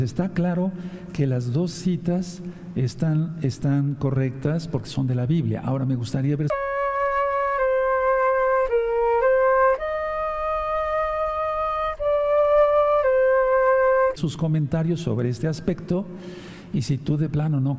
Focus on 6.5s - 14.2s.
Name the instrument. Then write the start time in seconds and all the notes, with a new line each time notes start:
flute
6.50 C#5
7.58 C5
8.68 A#4
9.21 C5
9.78 D#5
11.98 D5
13.03 C5